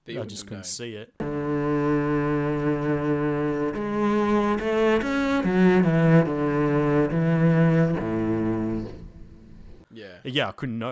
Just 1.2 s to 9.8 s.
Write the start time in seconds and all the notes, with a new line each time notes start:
1.20 D3
3.74 G#3
4.59 A3
5.01 C#4
5.43 F#3
5.83 E3
6.26 D3
7.10 E3
8.00 A2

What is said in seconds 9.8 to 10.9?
Yeah. Yeah, I couldn't know.